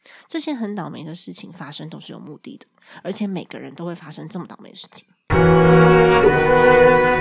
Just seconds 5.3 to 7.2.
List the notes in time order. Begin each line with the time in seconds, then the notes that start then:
5.30 E3 A#3 C#4 F#4
6.24 B3 F#4 B4
6.31 D#3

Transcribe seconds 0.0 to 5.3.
这些很倒霉的事情发生都是有目的的，而且每个人都会发生这么倒霉的事情。